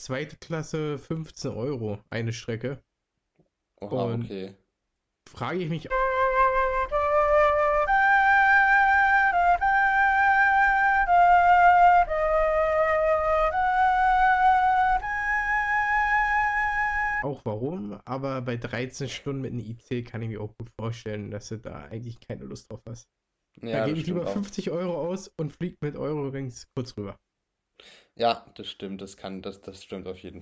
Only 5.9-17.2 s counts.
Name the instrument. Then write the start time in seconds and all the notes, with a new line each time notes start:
flute
5.90 C5
6.91 D5
7.86 G5
9.32 F5
9.59 G5
11.06 F5
12.06 D#5
13.50 F#5
15.01 G#5